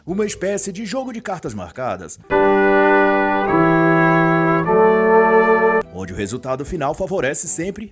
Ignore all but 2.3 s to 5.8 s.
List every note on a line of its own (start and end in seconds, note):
2.30 3.47 G3
2.30 3.46 D4
2.30 4.66 G4
2.30 3.46 B4
3.46 4.66 E3
3.46 4.64 E4
3.46 4.64 C#5
4.64 5.81 F#3
4.64 5.81 A3
4.64 5.81 A4
4.64 5.81 D5